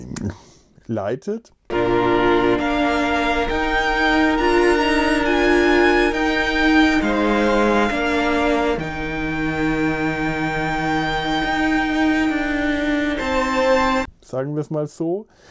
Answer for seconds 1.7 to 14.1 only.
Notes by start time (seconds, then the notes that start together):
1.70 A#2 D4 F4 A#4
2.59 A#3 A#4 F5
3.48 D#4 G5
4.37 D4 F4 A#5
4.78 D#4
5.25 F4 G#5
6.12 D#4 G5
7.01 G#3 C5 F5
7.89 A#3 D4 A#4
8.77 D#3 D#4 G5
11.43 D#4
12.29 D4
13.17 C4 C5 A5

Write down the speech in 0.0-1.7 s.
leitet